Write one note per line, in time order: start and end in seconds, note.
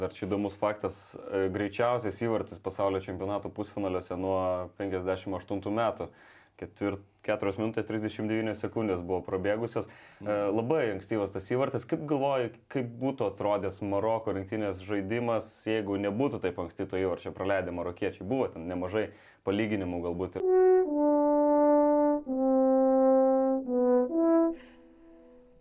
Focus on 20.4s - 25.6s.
20.40 20.85 F#4
20.85 22.24 D4
22.26 23.65 C4
23.65 24.09 B3
24.09 24.55 E4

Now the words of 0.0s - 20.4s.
dar čia įdomus faktas, e, greičiausias įvartis pasaulio čempionato pusfinaliuose nuo 58 metų ketvirt, 4 minutės 39 sekundės buvo prabėgusios. E, labai ankstyvas tas įvartis. Kaip galvoji, kaip būtų atrodęs Maroko rinktinės žaidimas, jeigu nebūtų taip anksti to įvarčio praleidę marokiečiai? Buvo ten nemažai palyginimų galbūt